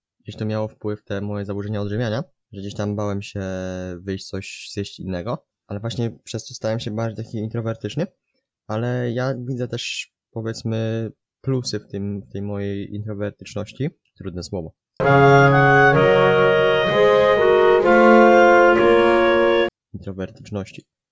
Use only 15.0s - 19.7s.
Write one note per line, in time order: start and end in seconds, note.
15.00 15.95 C#3
15.00 15.92 G#4
15.00 16.89 C#5
15.00 15.50 F5
15.51 15.94 F#5
15.92 16.88 F#3
15.92 16.85 A#4
15.92 17.81 D#5
16.89 17.83 G#3
16.89 17.38 G#4
16.89 17.37 C5
17.37 17.82 F#4
17.37 17.82 A#4
17.82 18.77 A3
17.82 19.69 F4
17.82 18.75 C5
17.82 18.75 F5
18.75 19.69 A#3
18.75 19.69 A#4
18.75 19.69 C#5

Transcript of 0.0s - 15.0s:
gdzieś to miało wpływ te moje zaburzenia odżywiania, że gdzieś tam bałem się wyjść coś zjeść innego, ale właśnie przez to stałem się bardziej taki introwertyczny, ale ja widzę też powiedzmy plusy w tym, w tej mojej introwertyczności, trudne słowo,